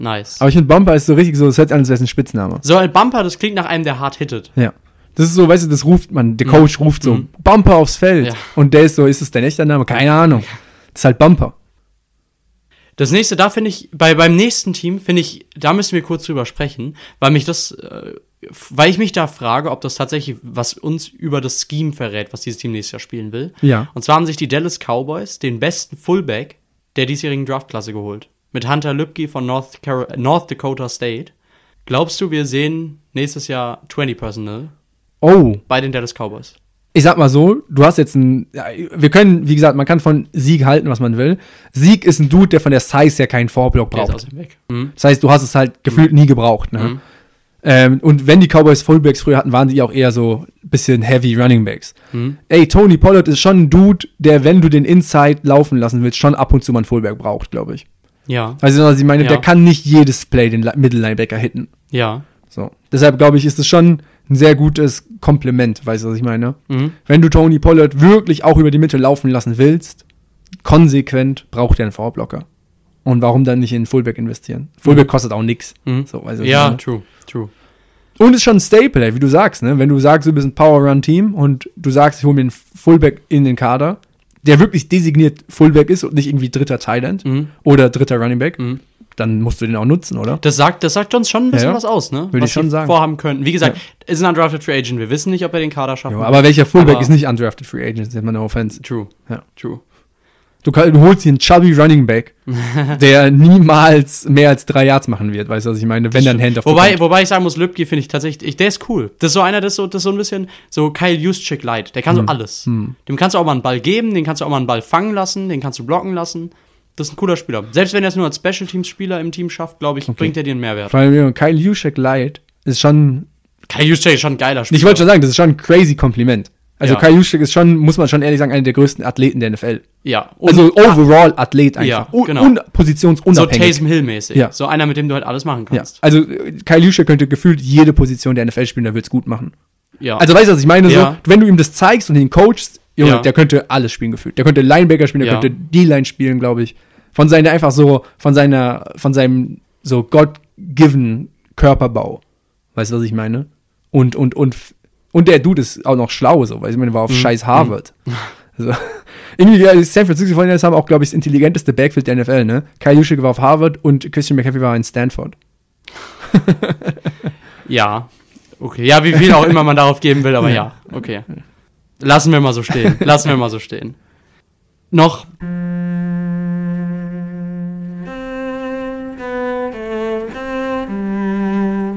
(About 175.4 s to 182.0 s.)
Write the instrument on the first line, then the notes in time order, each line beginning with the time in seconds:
cello
175.40 F3
178.06 C4
179.18 B3
179.72 A3
180.34 C4
180.87 G3